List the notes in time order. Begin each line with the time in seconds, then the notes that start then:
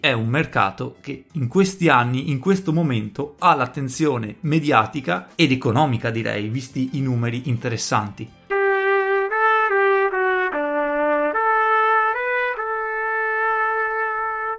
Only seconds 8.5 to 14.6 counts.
8.50 G4
9.30 A4
9.70 G4
10.12 F#4
10.53 D4
11.33 A4
12.14 B4
12.57 A4